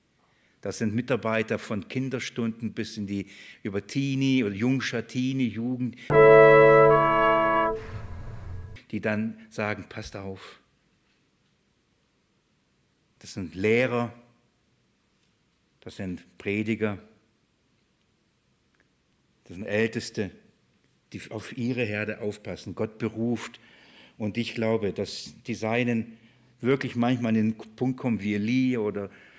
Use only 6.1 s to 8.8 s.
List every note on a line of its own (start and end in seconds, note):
6.10 7.76 A3
6.10 7.75 E4
6.10 6.92 C#5
6.10 6.89 E5
6.89 7.74 A4
6.89 7.71 C#5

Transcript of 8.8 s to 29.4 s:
die dann sagen, passt auf. Das sind Lehrer, das sind Prediger, das sind Älteste, die auf ihre Herde aufpassen. Gott beruft. Und ich glaube, dass die Seinen wirklich manchmal an den Punkt kommen wie Elie oder